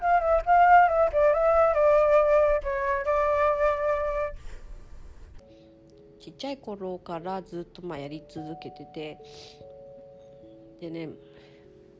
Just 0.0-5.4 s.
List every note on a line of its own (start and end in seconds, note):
0.00 0.20 F5
0.20 0.41 E5
0.45 0.88 F5
0.88 1.09 E5
1.12 1.33 D5
1.33 1.74 E5
1.74 2.61 D5
2.63 3.05 C#5
3.05 4.35 D5